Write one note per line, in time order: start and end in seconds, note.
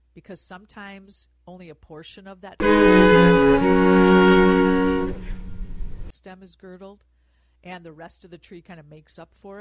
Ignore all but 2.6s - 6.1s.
2.60 2.85 G#3
2.60 3.11 D#4
2.60 3.59 G#4
2.60 3.60 B4
2.85 3.09 F#3
3.11 3.36 F3
3.11 5.09 C#4
3.37 3.59 C#3
3.59 5.07 F#3
3.59 5.11 F#4
3.59 5.08 A#4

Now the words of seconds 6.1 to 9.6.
stem is girdled and the rest of the tree kind of makes up for